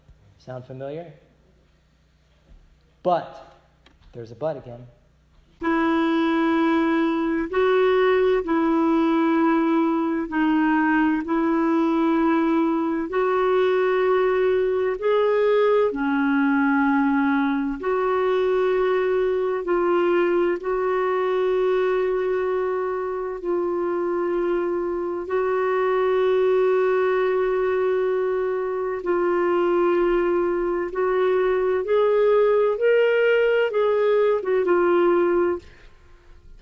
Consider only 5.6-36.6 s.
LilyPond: \new Staff \with { instrumentName = "clarinet" } { \time 4/4 \tempo 4 = 64 e'2 fis'4 e'4~ | e'4 dis'4 e'2 | fis'2 gis'4 cis'4~ | cis'4 fis'2 f'4 |
fis'2. f'4~ | f'4 fis'2.~ | fis'4 f'2 fis'4 | gis'4 ais'4 gis'8. fis'16 f'4 | }